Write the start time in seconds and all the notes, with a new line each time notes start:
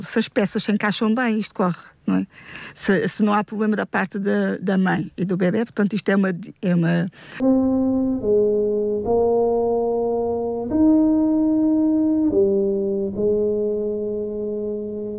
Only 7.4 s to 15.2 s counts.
7.40 C4
8.21 G#3
9.05 A#3
10.70 D#4
12.31 G3
13.16 G#3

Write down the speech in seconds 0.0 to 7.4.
Se as peças se encaixam bem, isto corre, não é? Se, se não há problema da parte da, da mãe e do bebê, portanto, isto é uma, é uma,